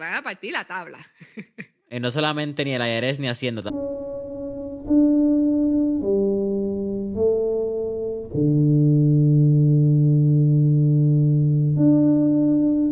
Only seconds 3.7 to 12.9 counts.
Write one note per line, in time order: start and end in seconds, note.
3.70 4.85 C#4
4.87 6.01 D4
6.01 7.15 G3
7.15 8.30 A3
8.34 11.76 D3
11.76 12.92 D4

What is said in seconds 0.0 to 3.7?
van a partir la tabla. Y no solamente ni el IRS ni Hacienda, te